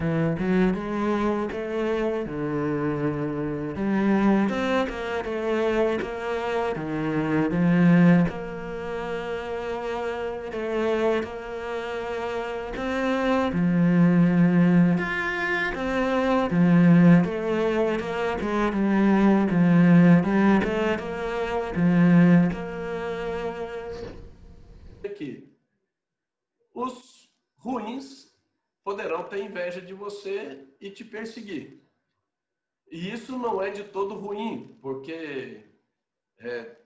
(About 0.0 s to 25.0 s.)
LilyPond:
\new Staff \with { instrumentName = "cello" } { \time 4/4 \tempo 4 = 80 e8 fis8 gis4 a4 d4~ | d4 g4 c'8 ais8 a4 | ais4 dis4 f4 ais4~ | ais2 a4 ais4~ |
ais4 c'4 f2 | f'4 c'4 f4 a4 | ais8 gis8 g4 f4 g8 a8 | ais4 f4 ais2 | }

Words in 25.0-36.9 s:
aqui. Os ruins poderão ter inveja de você e te perseguir. E isso não é de todo ruim, porque é,